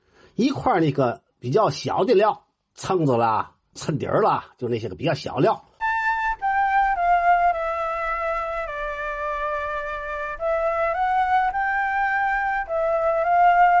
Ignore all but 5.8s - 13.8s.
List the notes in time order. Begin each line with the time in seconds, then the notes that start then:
5.80 A5
6.41 G5
6.95 F5
7.52 E5
8.66 D5
10.38 E5
10.94 F#5
11.52 G5
12.67 E5
13.24 F5